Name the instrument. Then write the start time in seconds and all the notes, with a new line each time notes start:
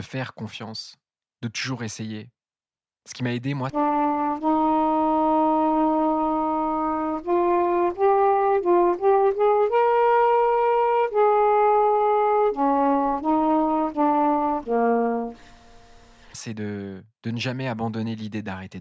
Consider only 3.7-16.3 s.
saxophone
3.70 D4
4.38 D#4
7.21 F4
7.94 G4
8.60 F4
8.98 G4
9.34 G#4
9.69 A#4
11.11 G#4
12.52 C#4
13.20 D#4
13.92 D4
14.63 A#3